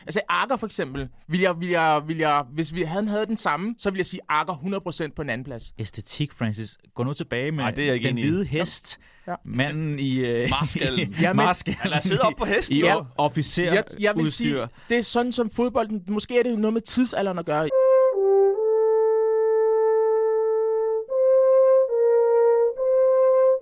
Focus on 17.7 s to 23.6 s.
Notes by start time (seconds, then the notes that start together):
17.70 C5
18.12 G4
18.53 A4
21.08 C5
21.88 A#4
22.76 C5